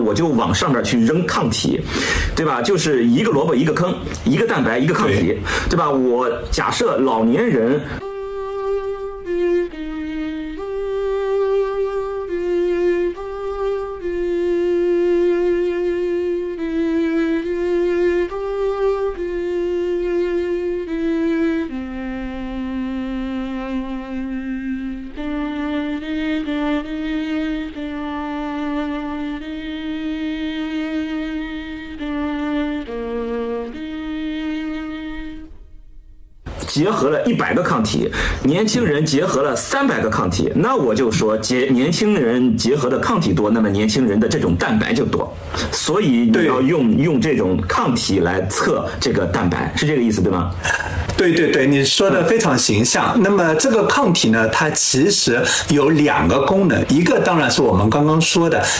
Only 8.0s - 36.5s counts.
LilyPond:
\new Staff \with { instrumentName = "viola" } { \time 4/4 \tempo 4 = 70 g'4. f'8 dis'4 g'4~ | g'4 f'4 g'4 f'4~ | f'2 e'4 f'4 | g'4 f'2 e'4 |
c'1 | d'4 dis'8 d'8 dis'4 d'4~ | d'4 dis'2. | d'4 ais4 dis'2 | }